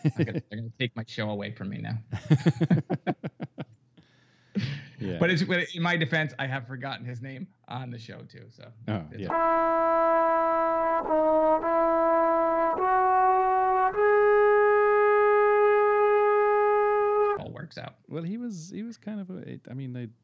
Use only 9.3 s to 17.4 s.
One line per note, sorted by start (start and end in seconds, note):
9.30 11.03 E4
11.07 11.61 D#4
11.61 12.76 E4
12.77 13.93 F#4
13.93 17.37 G#4